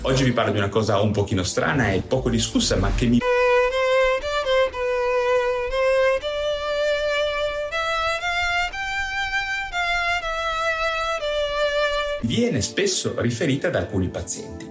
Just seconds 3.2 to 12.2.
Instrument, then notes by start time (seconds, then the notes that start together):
violin
3.20 B4
3.70 C5
4.21 D5
4.44 C5
4.72 B4
5.70 C5
6.21 D5
7.71 E5
8.20 F5
8.72 G5
9.71 F5
10.21 E5
11.20 D5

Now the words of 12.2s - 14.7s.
viene spesso riferita da alcuni pazienti.